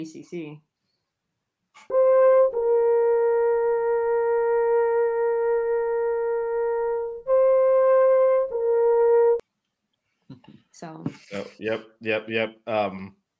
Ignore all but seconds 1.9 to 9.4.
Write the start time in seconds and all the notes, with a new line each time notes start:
1.90 C5
2.53 A#4
7.26 C5
8.51 A#4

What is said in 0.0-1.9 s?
ACC.